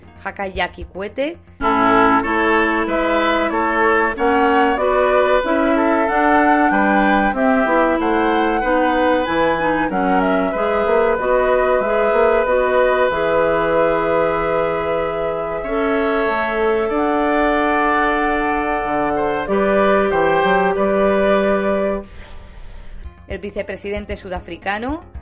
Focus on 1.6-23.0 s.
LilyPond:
<<
  \new Staff \with { instrumentName = "flute" } { \time 4/4 \tempo 4 = 94 a'4 cis''4 e''4 cis''4 | fis''4 d''4 e''4 fis''4 | g''4 e''4 fis''2 | gis''4 fis''8 e''4. dis''4 |
e''4 dis''4 e''2~ | e''1 | fis''1 | d''4 g''4 d''2 | }
  \new Staff \with { instrumentName = "oboe" } { \time 4/4 e'4 a'4 b'4 a'4 | cis''4 b'4. a'4. | b'4 g'4 c''4 b'4~ | b'4 ais'4 b'2~ |
b'1~ | b'2 cis''2 | d''2.~ d''8 c''8 | b'4 c''4 b'2 | }
  \new Staff \with { instrumentName = "clarinet" } { \time 4/4 cis'4 e'2. | cis'4 fis'4 e'4 d'4~ | d'4 c'8 e'4. dis'4 | e'8 dis'8 cis'4 gis'4 fis'4 |
gis'4 fis'4 gis'2~ | gis'2 a'2~ | a'1 | g'1 | }
  \new Staff \with { instrumentName = "bassoon" } { \time 4/4 a,4 a4 gis4 a4 | ais4 b4 cis'4 d'4 | g4 c'8 b8 a4 b4 | e4 fis4 gis8 ais8 b4 |
gis8 ais8 b4 e2~ | e2 cis'4 a4 | d'2. d4 | g4 e8 fis8 g2 | }
>>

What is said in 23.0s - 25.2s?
el vicepresidente sudafricano,